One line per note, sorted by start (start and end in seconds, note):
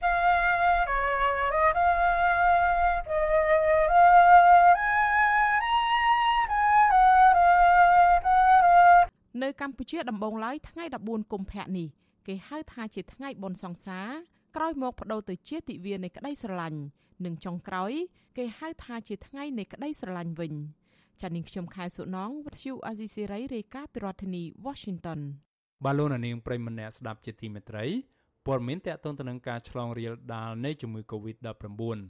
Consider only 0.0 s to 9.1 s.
0.01 0.86 F5
0.86 1.51 C#5
1.51 1.72 D#5
1.73 3.03 F5
3.06 3.88 D#5
3.88 4.74 F5
4.74 5.60 G#5
5.60 6.46 A#5
6.48 6.90 G#5
6.90 7.33 F#5
7.33 8.20 F5
8.22 8.61 F#5
8.61 9.05 F5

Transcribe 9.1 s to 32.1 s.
នៅកម្ពុជាដំបូងឡើយថ្ងៃ14កុម្ភៈនេះ គេហៅថាជាថ្ងៃបុណ្យសង្សារក្រោយមកបដូរទៅជាទិវានៃក្តីស្រឡាញ់និងចុងក្រោយគេហៅថាជាថ្ងៃនៃក្តីស្រឡាញ់វិញ។ ចានាងខ្ញុំខែសុណងវិទ្យុអាស៊ីសេរីរាយការណ៍ពីរដ្ឋធានី Washington បាឡូណានាងប្រិមម្នាក់ស្ដាប់ជាទីមេត្រី ព័ត៌មានតកតងទៅនឹងការឆ្លងរាលដាលនៃជំងឺ Covid-19